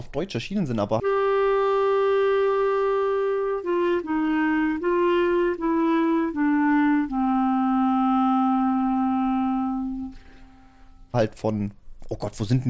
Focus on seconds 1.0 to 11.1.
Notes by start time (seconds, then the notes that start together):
1.00 G4
3.63 F4
4.03 D#4
4.79 F4
5.57 E4
6.32 D4
7.07 C4